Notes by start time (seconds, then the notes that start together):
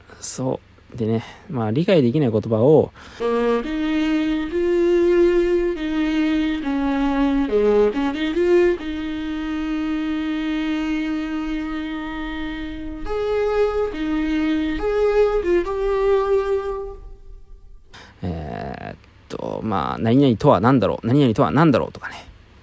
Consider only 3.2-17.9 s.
3.20 A#3
3.64 D#4
4.51 F4
5.76 D#4
6.63 C#4
7.49 G#3
7.94 C#4
8.14 D#4
8.34 F4
8.79 D#4
13.05 G#4
13.93 D#4
14.78 G#4
15.43 F4
15.65 G4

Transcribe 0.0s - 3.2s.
そう。でね、まあ理解できない言葉を、